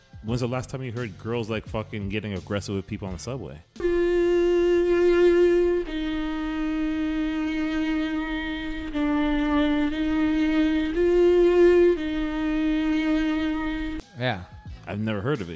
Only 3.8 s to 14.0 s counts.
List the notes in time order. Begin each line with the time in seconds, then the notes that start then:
3.80 F4
5.87 D#4
8.92 D4
9.91 D#4
10.95 F4
11.96 D#4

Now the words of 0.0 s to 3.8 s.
When's the last time you heard girls like fucking getting aggressive with people on the subway?